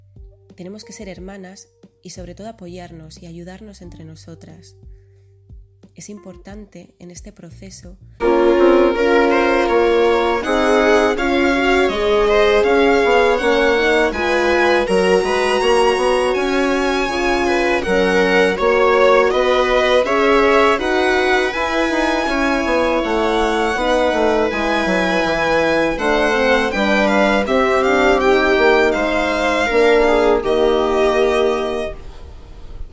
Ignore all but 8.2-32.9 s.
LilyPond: <<
  \new Staff \with { instrumentName = "violin" } { \time 4/4 \tempo 4 = 81 ais'2. fis''4 | f''4 dis''4 f''4 fis''4 | gis''4 ais''2 gis''4~ | gis''4 fis''4 cis''4 dis''4 |
e''4 fis''4 gis''2 | fis''2 gis''2 | fis''4 g''8 f''8 e''8 f''8 g''4 | f''2 dis''2 | }
  \new Staff \with { instrumentName = "viola" } { \time 4/4 f'4 ais'8 c''8 cis''4 gis'4 | cis''4. c''8 cis''2 | b'4 ais'8 b'8 cis''2~ | cis''8 b'8 ais'4 cis''4 b'4 |
cis''4 b'2 cis''4~ | cis''4 b'2. | c''4 b'4 g'2 | c''4 ais'8 gis'8 g'2 | }
  \new Staff \with { instrumentName = "horn" } { \time 4/4 cis'4 f'2 dis'4 | f'8 fis'8 gis'2 cis'8 dis'8 | f'4 fis'2. | f'4 cis'4 fis'2 |
gis'4 fis'4 e'2~ | e'4 dis'4 e'2 | d'8 c'8 d'4 c'8 d'8 dis'4~ | dis'4 d'4 ais2 | }
  \new Staff \with { instrumentName = "bassoon" } { \time 4/4 ais8 c'8 cis'4 ais4 c'4 | cis'4 gis4 cis'8 b8 ais4 | gis4 fis8 gis8 ais8 b8 cis'4 | cis4 fis4 ais4 b4 |
cis'4 dis'4 e'8 dis'8 cis'8 b8 | a4 b8 a8 gis8 fis8 e4 | a4 g4 c'4. ais8 | gis4 ais4 dis2 | }
>>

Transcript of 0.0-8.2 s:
Tenemos que ser hermanas y sobre todo apoyarnos y ayudarnos entre nosotras. Es importante en este proceso